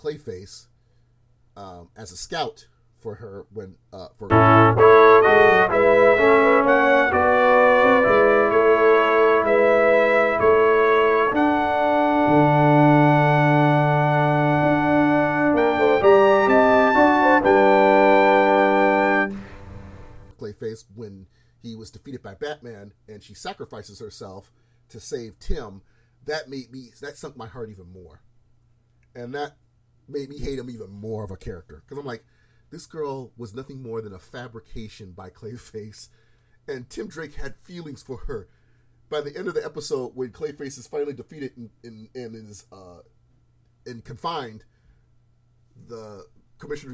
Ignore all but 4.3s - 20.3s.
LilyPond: <<
  \new Staff \with { instrumentName = "trumpet" } { \time 4/4 \tempo 4 = 128 a'4 cis''4 dis''4 e''4~ | e''4 fis''4 d''2~ | d''4 cis''2 e''4~ | e''4 cis''2 fis''4~ |
fis''1~ | fis''1 | g''4 ais''4 a''2 | g''1 | }
  \new Staff \with { instrumentName = "horn" } { \time 4/4 e'4 a'2 b'4 | a'8 b'8 cis''4 b'2~ | b'4 a'2 b'4~ | b'4 a'2.~ |
a'1~ | a'1 | ais'8 c''8 d''4 dis''4 d''8 c''8 | b'1 | }
  \new Staff \with { instrumentName = "trombone" } { \time 4/4 cis'4 e'4 fis'4 e'4 | cis'2 fis'2 | e'1~ | e'2. d'4~ |
d'1~ | d'1~ | d'4 g'2 fis'4 | d'1 | }
  \new Staff \with { instrumentName = "tuba" } { \time 4/4 a,4 a4 gis8 fis8 gis4 | a4 ais4 b4. c'8 | gis4 a2 gis4~ | gis4 a2 d'4~ |
d'4 d2.~ | d2 d'2 | ais8 a8 g4 c'4 d'4 | g1 | }
>>